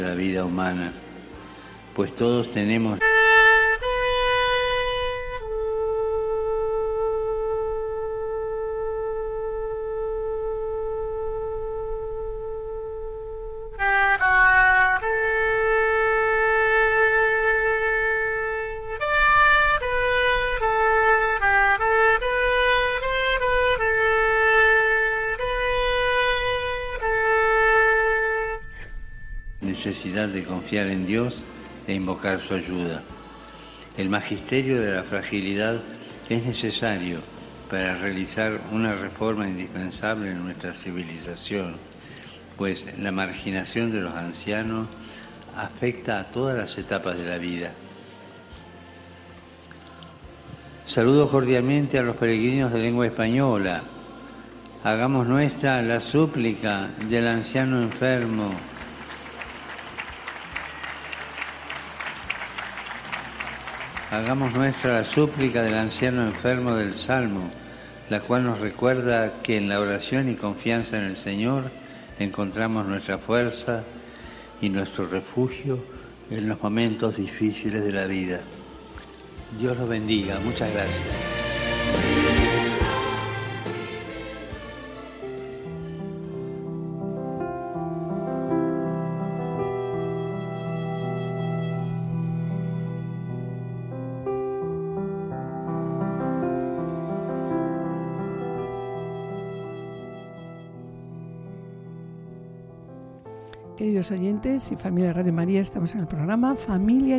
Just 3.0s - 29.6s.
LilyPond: \new Staff \with { instrumentName = "oboe" } { \time 4/4 \tempo 4 = 75 a'4 b'2 a'4~ | a'1~ | a'1~ | a'4. g'8 fis'4 a'4~ |
a'1 | d''4 b'4 a'4 g'8 a'8 | b'4 c''8 b'8 a'2 | b'2 a'2 | }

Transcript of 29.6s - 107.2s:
necesidad de confiar en Dios e invocar su ayuda. El magisterio de la fragilidad es necesario para realizar una reforma indispensable en nuestra civilización, pues la marginación de los ancianos afecta a todas las etapas de la vida. Saludo cordialmente a los peregrinos de lengua española. Hagamos nuestra la súplica del anciano enfermo. Hagamos nuestra la súplica del anciano enfermo del Salmo, la cual nos recuerda que en la oración y confianza en el Señor encontramos nuestra fuerza y nuestro refugio en los momentos difíciles de la vida. Dios los bendiga. Muchas gracias. Oyentes y familia de Radio María, estamos en el programa Familia